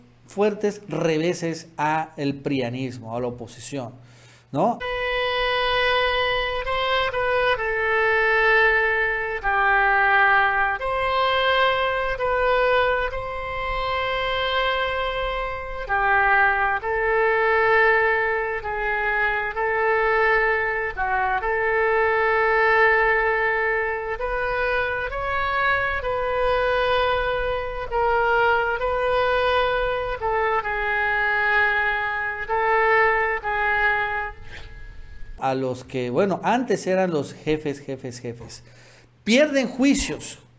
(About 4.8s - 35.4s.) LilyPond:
\new Staff \with { instrumentName = "oboe" } { \time 4/4 \tempo 4 = 65 b'2 c''8 b'8 a'4~ | a'4 g'4. c''4. | b'4 c''2. | g'4 a'2 gis'4 |
a'4. fis'8 a'2~ | a'4 b'4 cis''4 b'4~ | b'4 ais'4 b'4. a'8 | gis'2 a'4 gis'4 | }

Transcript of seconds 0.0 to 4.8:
fuertes reveses a el prianismo, a la oposición, ¿no?